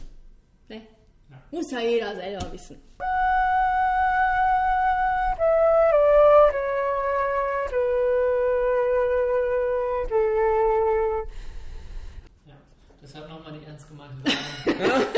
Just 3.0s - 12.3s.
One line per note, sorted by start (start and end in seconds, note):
3.00 5.35 F#5
5.37 5.92 E5
5.92 6.51 D5
6.51 7.69 C#5
7.71 10.06 B4
10.10 11.27 A4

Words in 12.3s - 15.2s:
Ja. Deshalb nochmal die ernst gemeinte Warnung.